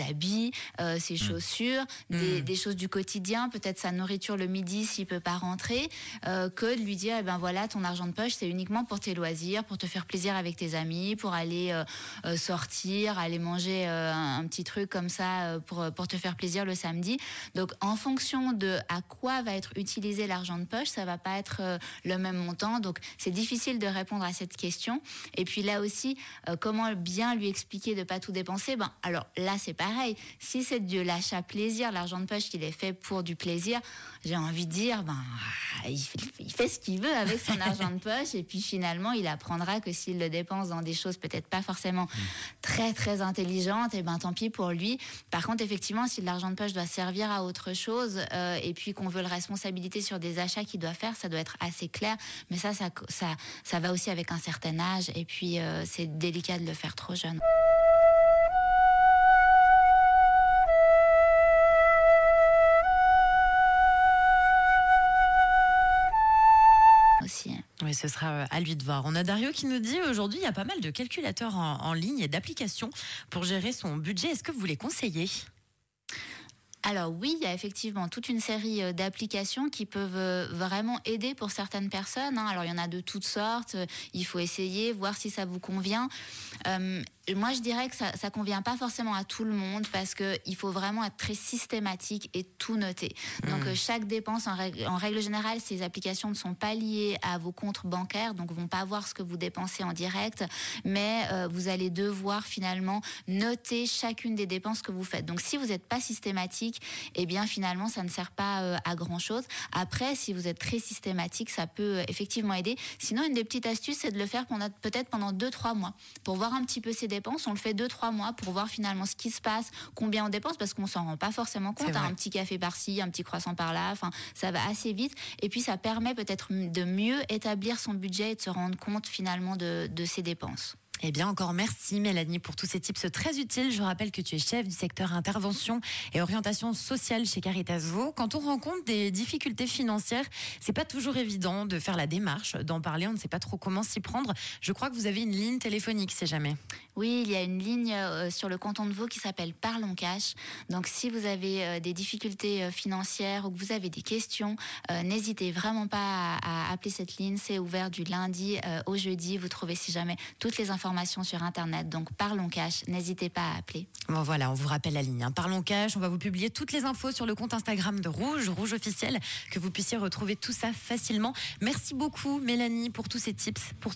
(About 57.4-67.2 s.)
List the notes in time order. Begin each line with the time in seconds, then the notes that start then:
57.40 E5
58.48 F#5
60.66 E5
62.82 F#5
66.11 A5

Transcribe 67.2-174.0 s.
aussi. Oui, ce sera euh, à lui de voir. On a Dario qui nous dit aujourd'hui, il y a pas mal de calculateurs en, en ligne et d'applications pour gérer son budget. Est-ce que vous les conseillez? Alors oui, il y a effectivement toute une série euh, d'applications qui peuvent euh, vraiment aider pour certaines personnes. hein. Alors il y en a de toutes sortes. Euh, Il faut essayer, voir si ça vous convient. Moi, je dirais que ça, ça convient pas forcément à tout le monde parce que il faut vraiment être très systématique et tout noter. Donc euh, chaque dépense, en règle, en règle générale, ces applications ne sont pas liées à vos comptes bancaires, donc vont pas voir ce que vous dépensez en direct, mais euh, vous allez devoir finalement noter chacune des dépenses que vous faites. Donc si vous n'êtes pas systématique, eh bien finalement ça ne sert pas euh, à grand chose. Après, si vous êtes très systématique, ça peut euh, effectivement aider. Sinon, une des petites astuces, c'est de le faire pendant peut-être pendant deux trois mois pour voir un petit peu ses On le fait deux trois mois pour voir finalement ce qui se passe, combien on dépense, parce qu'on s'en rend pas forcément compte. Hein. un petit café par-ci, un petit croissant par-là. Enfin, ça va assez vite. Et puis ça permet peut-être de mieux établir son budget et de se rendre compte finalement de, de ses dépenses. Eh bien, encore merci Mélanie pour tous ces tips très utiles. Je rappelle que tu es chef du secteur intervention et orientation sociale chez Caritas Vaud. Quand on rencontre des difficultés financières, c'est pas toujours évident de faire la démarche, d'en parler. On ne sait pas trop comment s'y prendre. Je crois que vous avez une ligne téléphonique, c'est jamais. Oui, il y a une ligne euh, sur le canton de Vaud qui s'appelle Parlons Cash. Donc, si vous avez euh, des difficultés euh, financières ou que vous avez des questions, n'hésitez vraiment pas à, appeler cette ligne. C'est ouvert du lundi au jeudi. Vous trouvez, si jamais, toutes les informations sur Internet. Donc, Parlons Cash. N'hésitez pas à appeler. Bon, voilà, on vous rappelle la ligne. Hein. Parlons Cash. On va vous publier toutes les infos sur le compte Instagram de Rouge, Rouge officiel, que vous puissiez retrouver tout ça facilement. Merci beaucoup, Mélanie, pour tous ces tips, pour